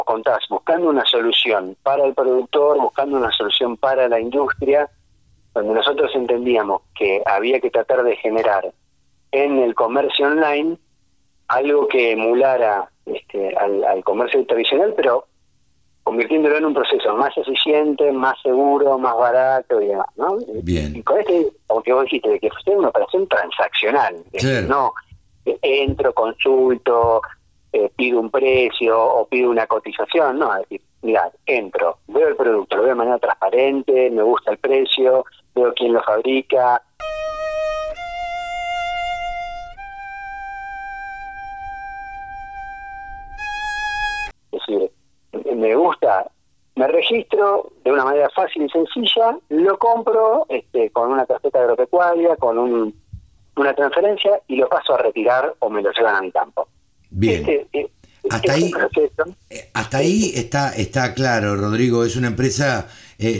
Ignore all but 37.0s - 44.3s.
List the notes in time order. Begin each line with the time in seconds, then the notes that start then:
37.00 D#5
37.95 F5
39.76 G5
43.37 G#5